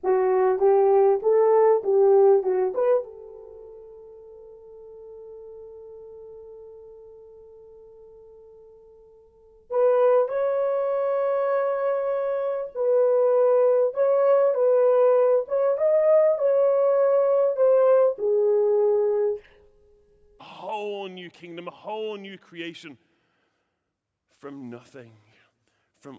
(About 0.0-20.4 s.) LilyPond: \new Staff \with { instrumentName = "horn" } { \time 4/4 \tempo 4 = 99 fis'4 g'4 a'4 g'4 | fis'8 b'8 a'2.~ | a'1~ | a'1 |
b'4 cis''2.~ | cis''4 b'2 cis''4 | b'4. cis''8 dis''4 cis''4~ | cis''4 c''4 gis'2 | }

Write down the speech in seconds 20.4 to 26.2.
whole new kingdom, a whole new creation from nothing from